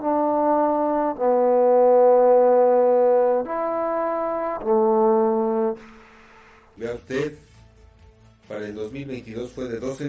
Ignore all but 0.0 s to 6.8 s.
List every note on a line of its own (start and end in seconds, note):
0.00 1.15 D4
1.15 3.45 B3
3.45 4.60 E4
4.61 5.76 A3